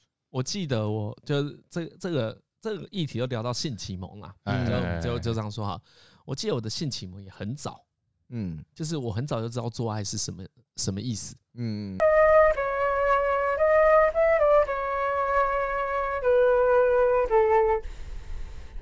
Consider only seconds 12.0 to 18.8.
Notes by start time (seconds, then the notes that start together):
12.00 D#5
12.55 C#5
13.57 D#5
14.13 E5
14.39 D5
14.66 C#5
16.22 B4
17.29 A4